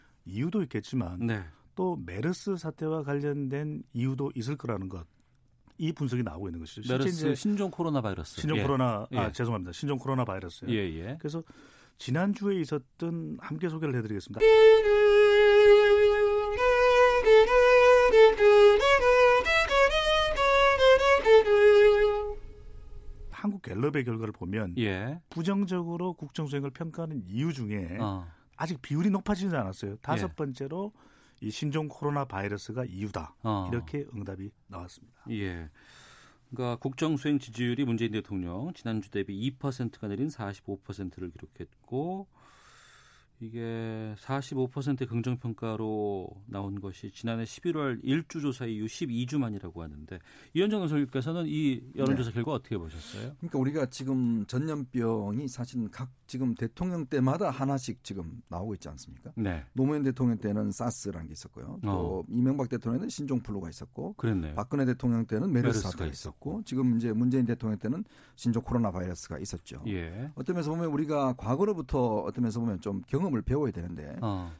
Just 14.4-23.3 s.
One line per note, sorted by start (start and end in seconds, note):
14.40 14.83 A4
14.83 16.56 G#4
16.56 17.23 B4
17.25 17.46 A4
17.46 18.11 B4
18.11 18.33 A4
18.37 18.80 G#4
18.80 19.00 C#5
19.00 19.44 B4
19.45 19.67 E5
19.69 19.89 C#5
19.89 20.34 D#5
20.36 20.78 C#5
20.78 20.98 C5
20.98 21.20 C#5
21.24 21.44 A4
21.44 22.33 G#4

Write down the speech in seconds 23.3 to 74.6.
한국 갤럽의 결과를 보면 예. 부정적으로 국정 수행을 평가하는 이유 중에 어. 아직 비율이 높아지지 않았어요. 다섯 예. 번째로 이 신종 코로나 바이러스가 이유다. 어. 이렇게 응답이 나왔습니다. 예. 그러니까 국정 수행 지지율이 문재인 대통령 지난주 대비 2%가 내린 45%를 기록했고 이게 45% 긍정 평가로 나온 것이 지난해 11월 1주 조사 이후 12주 만이라고 하는데 이현정 의원님께서는 이 여론조사 결과 어떻게 보셨어요? 그러니까 우리가 지금 전염병이 사실은 각 지금 대통령 때마다 하나씩 지금 나오고 있지 않습니까? 네. 노무현 대통령 때는 사스라는 게 있었고요. 또 어. 이명박 대통령은 신종플루가 있었고 그랬네요. 박근혜 대통령 때는 메르스 사태가 있었고. 있었고 지금 이제 문재인 대통령 때는 신종 코로나 바이러스가 있었죠. 예. 어떤 면에서 보면 우리가 과거로부터 어떤 면에서 보면 좀 경험을 배워야 되는데 어.